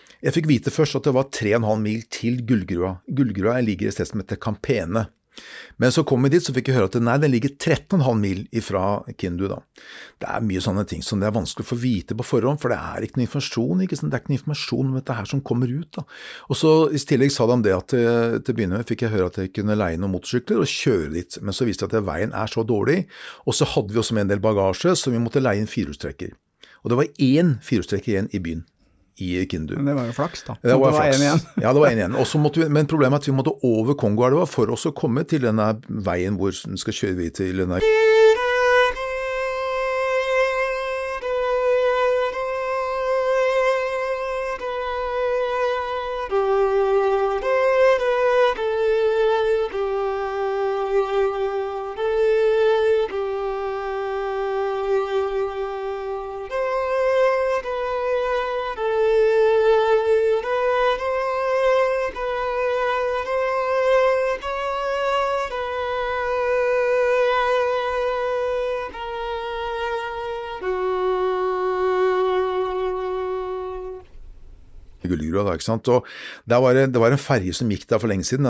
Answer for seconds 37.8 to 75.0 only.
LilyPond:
\new Staff \with { instrumentName = "violin" } { \time 4/4 \tempo 4 = 53 a'8 b'8 c''2 b'4 | c''2 b'4. g'8~ | g'8 c''8 b'8 a'4 g'4.~ | g'8 a'4 g'2~ g'8~ |
g'8 c''4 b'4 a'4. | b'8 c''4 b'4 c''4 cis''8~ | cis''8 b'2. ais'8~ | ais'4 fis'2. | }